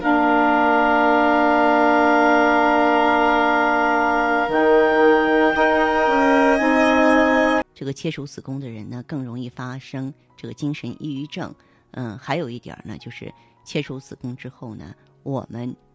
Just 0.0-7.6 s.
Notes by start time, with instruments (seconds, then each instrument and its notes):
0.00 bassoon A#3, saxophone D4, violin A#4, clarinet F5
4.48 bassoon D#3, saxophone D#4, clarinet G5
5.55 bassoon D#4, saxophone A#4, violin D#5
6.07 bassoon C#4
6.57 bassoon C4, saxophone D#4, clarinet G#5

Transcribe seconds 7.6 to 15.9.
这个切除子宫的人呢，更容易发生这个精神抑郁症。嗯，还有一点呢，就是切除子宫之后呢，我们